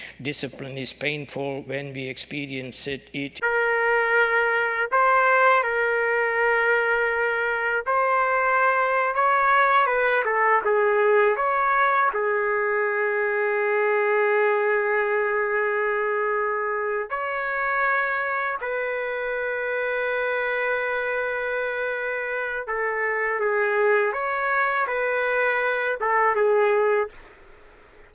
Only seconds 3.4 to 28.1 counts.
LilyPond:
\new Staff \with { instrumentName = "trumpet" } { \time 4/4 \tempo 4 = 81 ais'2 c''4 ais'4~ | ais'2 c''4.~ c''16 cis''16~ | cis''8. b'8 a'8 gis'4 cis''4 gis'16~ | gis'1~ |
gis'2~ gis'8 cis''4.~ | cis''8 b'2.~ b'8~ | b'2 a'4 gis'4 | cis''4 b'4. a'8 gis'4 | }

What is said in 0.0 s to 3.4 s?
discipline is painful when we experience it. It